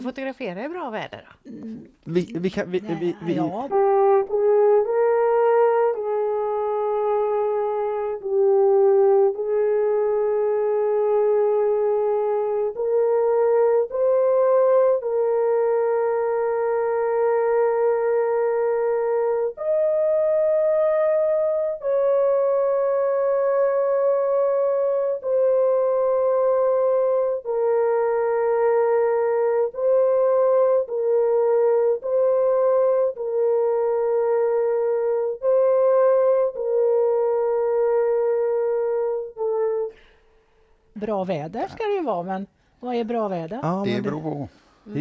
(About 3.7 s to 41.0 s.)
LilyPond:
\new Staff \with { instrumentName = "horn" } { \time 4/4 \tempo 4 = 53 g'8 gis'8 ais'4 gis'2 | g'4 gis'2. | ais'4 c''4 ais'2~ | ais'2 dis''2 |
cis''2. c''4~ | c''4 ais'2 c''4 | ais'4 c''4 ais'2 | c''4 ais'2~ ais'8 a'8 | }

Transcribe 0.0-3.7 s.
fotografera i bra väder? Då? Vi, vi kan, vi, vi, vi, Ja,